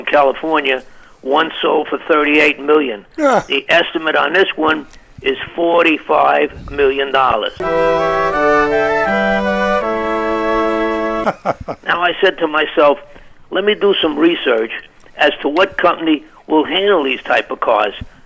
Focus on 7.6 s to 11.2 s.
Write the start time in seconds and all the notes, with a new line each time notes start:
7.60 E3 G4 B4 E5
7.98 C#5
8.30 D3 A4 D5 F#5
8.69 E5 G5
8.88 A5
9.04 G3 B4 G5
9.43 D5 F#5
9.79 A3 E4 C#5 E5